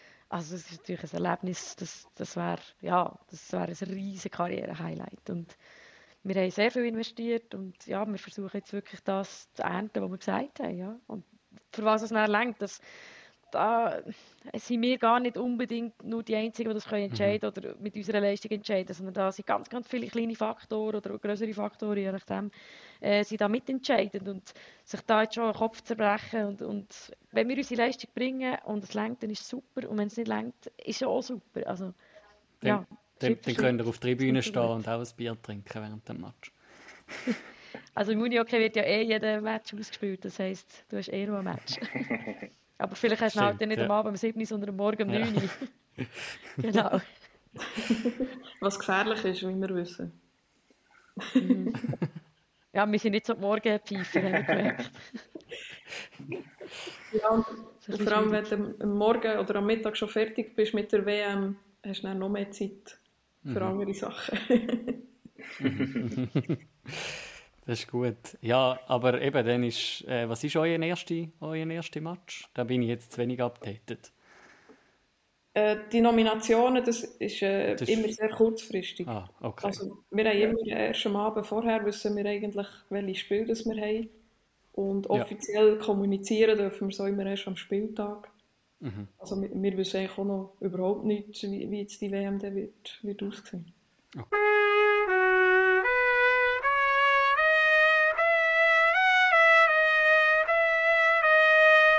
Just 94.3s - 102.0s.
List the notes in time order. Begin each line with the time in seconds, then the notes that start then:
94.32 G#4
95.07 F#4
95.83 B4
96.62 C#5
97.36 D#5
98.17 E5
98.94 F#5
99.31 E5
99.67 D#5
100.47 E5
101.22 D#5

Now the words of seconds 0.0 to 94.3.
also das ist natürlich ein Erlebnis, das, das wäre ja, das ein riesiges Karriere-Highlight. Wir haben sehr viel investiert und ja, wir versuchen jetzt wirklich das zu ernten, was wir gesagt haben. Ja. Und für was es dann lenkt, das, da sind wir gar nicht unbedingt nur die Einzigen, die das können entscheiden mhm. oder mit unserer Leistung entscheiden, sondern da sind ganz, ganz viele kleine Faktoren oder größere Faktoren, je nachdem, äh, sind da mitentscheidend und sich da jetzt schon den Kopf zerbrechen und, und wenn wir unsere Leistung bringen und es lenkt, dann ist es super und wenn es nicht lenkt, ist es auch super. Also, ja, dann, dann könnt ihr auf der Tribüne stehen und auch ein Bier trinken während dem Match. Also im Unihockey wird ja eh jeder Match ausgespielt, das heisst, du hast eh noch ein Match. Aber vielleicht hast du halt nicht ja. am Abend um 7 Uhr, sondern am Morgen um 9 Uhr. genau. Was gefährlich ist, wie wir wissen. Mhm. Ja, wir sind nicht so die Morgenpfeifer, haben wir gemerkt. ja, und vor allem, wenn du am Morgen oder am Mittag schon fertig bist mit der WM, hast du dann noch mehr Zeit für mhm. andere Sachen. Das ist gut. Ja, aber eben, dann ist, äh, was ist euer erster euer erste Match? Da bin ich jetzt zu wenig updated. Äh, die Nominationen, das ist äh, das immer sehr kurzfristig. Ah, okay. Also, wir haben immer erst am Abend vorher wissen wir eigentlich, welche Spiele das wir haben. Und offiziell ja. kommunizieren dürfen wir so immer erst am Spieltag. Mhm. Also wir, wir wissen eigentlich auch noch überhaupt nicht, wie, wie jetzt die WM wird, wird aussehen. Okay.